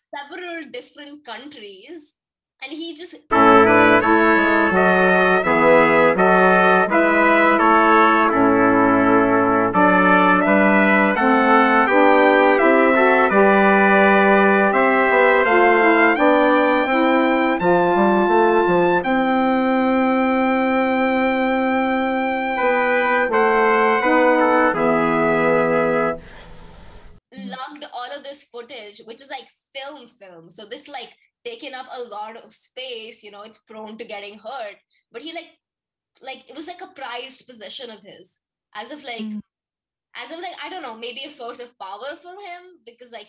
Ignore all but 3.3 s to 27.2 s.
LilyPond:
<<
  \new Staff \with { instrumentName = "trumpet" } { \time 4/4 \tempo 4 = 84 a'8 b'8 cis''4 dis''4 e''4 | dis''4 e''4 cis''4 a'4~ | a'4 d''4 e''4 fis''4 | g''4 e''4 d''2 |
e''4 f''4 g''2 | a''2 g''2~ | g''1 | fis''2 e''2 | }
  \new Staff \with { instrumentName = "trumpet" } { \time 4/4 e'4 a'2 gis'4 | a'4 b'4 a'4 e'4~ | e'4 a'4 b'4 a'4 | g'4. a'8 b'2 |
c''2 d''4 c''4~ | c''1~ | c''2. b'4 | c''4 b'8 a'8 gis'2 | }
  \new Staff \with { instrumentName = "saxophone" } { \time 4/4 cis'8 d'8 e'4 fis'4 b4 | fis'4 e'2 cis'4~ | cis'4 d'2 c'4 | d'4 e'8 fis'8 g'2~ |
g'4 f'8 e'8 d'4 e'4 | f'2 e'2~ | e'1~ | e'4 dis'4 b2 | }
  \new Staff \with { instrumentName = "bassoon" } { \time 4/4 a,4 a8 gis8 fis4 e4 | fis4 gis4 a4 a,4~ | a,4 fis4 g4 a4 | b4 c'4 g2 |
c'8 b8 a4 b4 c'4 | f8 g8 a8 f8 c'2~ | c'2. b4 | a4 b4 e2 | }
>>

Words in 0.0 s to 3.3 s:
several different countries and he just